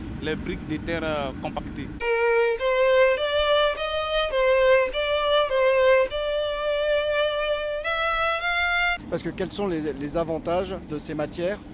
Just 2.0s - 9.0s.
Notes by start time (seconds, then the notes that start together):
2.00 A#4
2.59 C5
3.17 D5
3.76 D#5
4.30 C5
4.93 D5
5.49 C5
6.10 D5
7.83 E5
8.40 F5